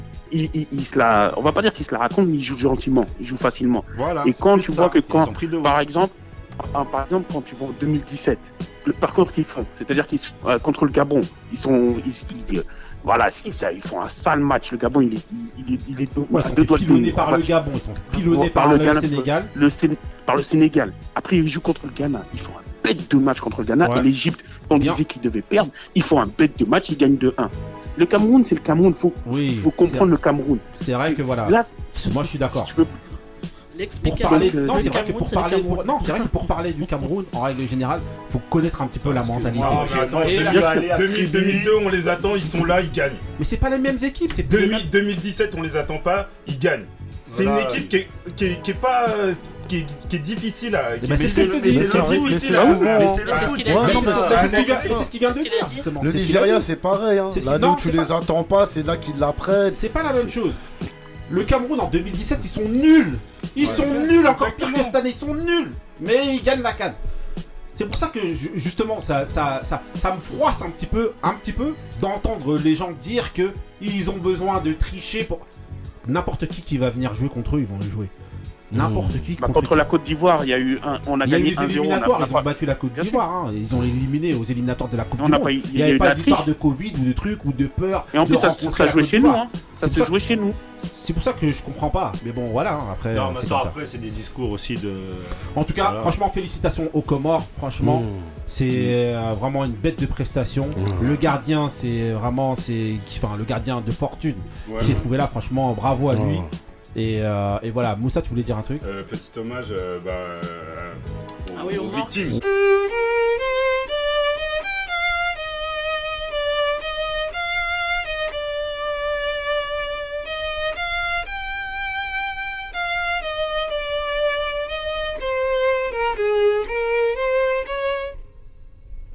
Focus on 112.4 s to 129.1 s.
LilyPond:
\new Staff \with { instrumentName = "violin" } { \time 4/4 \tempo 4 = 122 g'4 ais'4 c''4 d''4 | dis''8 g''8 f''4 dis''2 | d''4 dis''4 f''4. dis''8 | d''1 |
dis''4 f''4 g''2~ | g''4 f''4 dis''4 d''4~ | d''4 dis''4 c''4. ais'8 | gis'4 ais'4 c''4 cis''4 | }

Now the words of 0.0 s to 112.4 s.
il, il- il se la, on va pas dire qu'il se la raconte, mais il joue gentiment, il joue facilement. Voilà, Et quand tu ça. vois que quand, par exemple, ah, par exemple, quand tu vois en 2017, le parcours qu'ils font, c'est-à-dire qu'ils sont, euh, contre le Gabon, ils sont, ils, ils- euh, voilà, ils font un sale match. Le Gabon, il est, il, il est, il est Ouais, à ils sont deux doigts pilonnés par le. Gabon, ils sont pilonnés Par par, le Ghana. Sénégal. le par le Sénégal. Après, ils jouent contre le Ghana. Ils font un bête de match contre le Ghana. Ouais. Et l'Égypte, on Bien. disait qu'ils devaient perdre. Ils font un bête de match. Ils gagnent de 1. Le Cameroun, c'est le Cameroun. Faut, Oui, faut comprendre le Cameroun. C'est vrai que voilà. Là, Moi, je suis d'accord. Pour L'explication. parler, le- non, c'est vrai que pour parler, Cameroun. pour- non, c'est vrai que pour parler du Cameroun, en règle générale, faut connaître un petit peu la mentalité. Attends, Et je là, suis allé à 2000, Tribi. 2002, on les attend, ils sont là, ils gagnent. Mais c'est pas les mêmes équipes, c'est plus les 2000, 2017, on les attend pas, ils gagnent. C'est Voilà. une équipe qui est, qui est, qui est pas. Qui est, qui est difficile à. qui est- c'est mais ce que c'est- mais c'est mais difficile à- mais mais ce qu'il vient- c'est c'est ce qu'il vient de dire. Le Nigeria, c'est pareil. Hein. Là tu les attends pas, c'est là qu'ils la prennent. C'est pas la même chose. Le Cameroun en 2017, ils sont nuls. Ils sont nuls, encore pire que cette année, ils sont nuls. Mais ils gagnent la canne. C'est pour ça que ju- justement, ça, ça, ça, ça me froisse un petit peu, un petit peu, d'entendre les gens dire que ils ont besoin de tricher pour n'importe qui qui va venir jouer contre eux, ils vont le jouer. N'importe qui bah, contre contre la Côte d'Ivoire, il y a eu un, on a Il y a eu gagné les 1-0. on a- éliminatoires, on a ils ont pas- battu la Côte d'Ivoire, hein. ils ont éliminé aux éliminatoires de la Coupe On du n'a Monde. pas eu- Il n'y y a avait eu pas d'histoire de Covid ou de trucs ou de peur. Et en plus, ça, ça jouait chez nous. d'Ivoire. Hein. C'est Ça pour se ça- jouait chez nous. C'est pour ça que je comprends pas. Mais bon, voilà, hein, après. Non, mais c'est ça, après, c'est des discours aussi de. En tout cas, Voilà. franchement, félicitations aux Comores. Franchement, Mmh. c'est euh, vraiment une bête de prestation. Mmh. Le gardien, c'est vraiment, c'est, enfin, le gardien de fortune Ouais. qui s'est trouvé là. Franchement, bravo à lui. Et, euh, et voilà, Moussa, tu voulais dire un truc Euh, petit hommage euh, bah, euh, Ah oui, aux victimes.